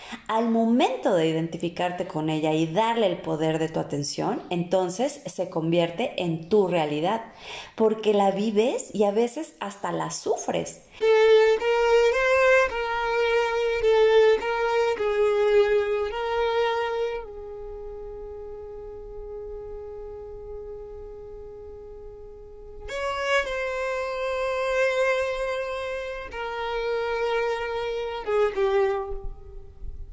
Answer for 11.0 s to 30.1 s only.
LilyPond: \new Staff \with { instrumentName = "violin" } { \time 4/4 \tempo 4 = 106 a'4 ais'4 c''4 ais'4~ | ais'4 a'4 ais'4 gis'4~ | gis'4 ais'2 gis'4~ | gis'1~ |
gis'1~ | gis'4 cis''4 c''2~ | c''2. ais'4~ | ais'2~ ais'8 gis'8 g'4 | }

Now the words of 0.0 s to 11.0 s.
Al momento de identificarte con ella y darle el poder de tu atención, entonces se convierte en tu realidad, porque la vives y a veces hasta la sufres,